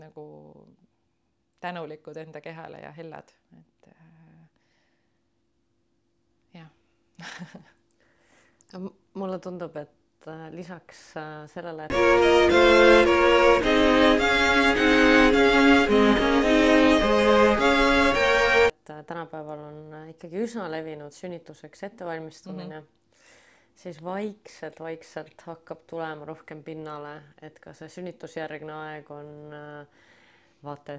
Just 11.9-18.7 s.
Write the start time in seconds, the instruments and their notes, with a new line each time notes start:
11.90 cello A#3, viola F4, violin A#4 C#5
12.21 violin D#5
12.49 cello A3, violin C5 F5
13.05 cello A#3, violin A#4 C#5
13.61 cello C4, viola D#4, violin G#4 D#5
14.18 cello C#4, viola C#4, violin F5
14.75 cello C4, viola D#4, violin F#5
15.31 viola C#4, cello C#4, violin F5
15.88 cello G#3, viola C4, violin D#5
16.18 cello A#3, viola C#4
16.42 cello C4, viola D#4
16.99 cello G#3, viola G#4, violin C5
17.58 cello C#4, violin C#5 F5
18.14 cello A#3, viola A#4, violin G5